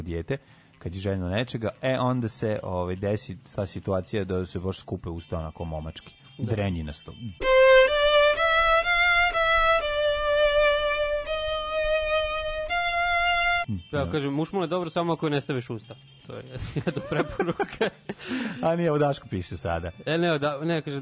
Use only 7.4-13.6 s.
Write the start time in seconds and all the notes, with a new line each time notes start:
7.42 C5
7.87 D5
8.36 E5
8.83 F5
9.33 E5
9.80 D5
11.26 D#5
12.68 F5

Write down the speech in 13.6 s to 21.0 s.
Ja kažem, mušmula je dobro samo ako ne staviš usta. To je jedna preporuka. A nije, ovo Daško piše sada. e, ne, da, ne, kaže,